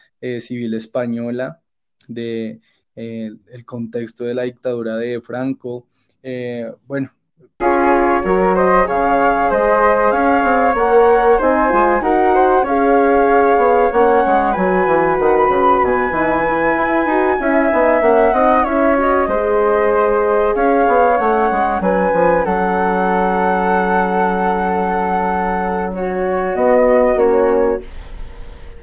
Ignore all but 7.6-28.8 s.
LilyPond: <<
  \new Staff \with { instrumentName = "flute" } { \time 4/4 \tempo 4 = 95 cis''4. dis''8 f''4 dis''4 | f''4 fis''4 gis''4 fis''4 | f''2 fis''4 gis''4 | fis''16 b''8. gis''2.~ |
gis''8 fis''4 e''8 dis''2~ | dis''8 f''4 fis''4 gis''4 fis''8~ | fis''1~ | fis''4 cis''4 dis''4 cis''4 | }
  \new Staff \with { instrumentName = "flute" } { \time 4/4 gis'4 ais'8 c''8 cis''4 c''4 | cis''2 c''4 ais'8 c''8 | cis''2. b'4~ | b'2.~ b'8 e''8~ |
e''4 dis''8 cis''4 c''4.~ | c''8 cis''2 b'4 a'8~ | a'1~ | a'4 fis'2. | }
  \new Staff \with { instrumentName = "horn" } { \time 4/4 f'4 fis'4 gis'2~ | gis'4 ais'4 dis'8 f'8 fis'4 | gis'2 cis'4 fis'4~ | fis'4. dis'8 e'4 fis'8 e'8 |
dis'8 cis'8 dis'8 e'8 fis'8 gis'4.~ | gis'4. cis'2~ cis'8~ | cis'1~ | cis'2 b4 cis'4 | }
  \new Staff \with { instrumentName = "bassoon" } { \time 4/4 cis'4 fis4 cis4 gis4 | cis'8 c'8 ais4 c'8 gis8 dis'4 | cis'4. b8 ais8 gis8 fis8 e8 | dis8 cis8 b,8 e4 e'8 dis'8 cis'8 |
b8 ais8 c'8 cis'4 gis4.~ | gis8 cis'8 b8 a8 gis8 fis8 f8 fis8~ | fis1~ | fis2 b4 ais4 | }
>>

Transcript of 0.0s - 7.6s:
eh, civil española, de eh, el contexto de la dictadura de Franco. Eh, bueno,